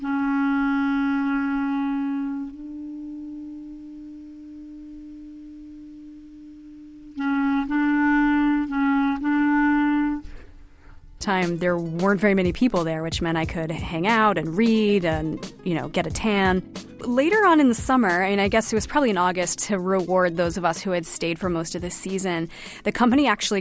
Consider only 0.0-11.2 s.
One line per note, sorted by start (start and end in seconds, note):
0.00 2.50 C#4
2.50 7.16 D4
7.16 7.66 C#4
7.67 8.67 D4
8.67 9.18 C#4
9.20 10.21 D4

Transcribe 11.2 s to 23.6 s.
time there weren't very many people there, which meant I could hang out and read and, you know, get a tan. Later on in the summer, I mean, I guess it was probably in August to reward those of us who had stayed for most of the season, the company actually